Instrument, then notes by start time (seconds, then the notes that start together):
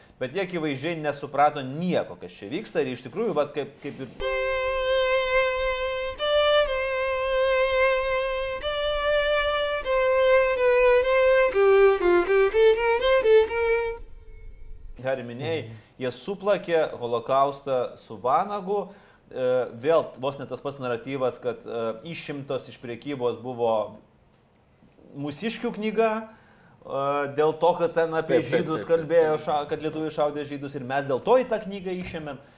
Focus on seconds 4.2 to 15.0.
violin
4.20 C5
6.18 D5
6.66 C5
8.61 D5
9.84 C5
10.56 B4
11.03 C5
11.53 G4
12.00 F4
12.27 G4
12.53 A4
12.76 A#4
13.00 C5
13.23 A4
13.48 A#4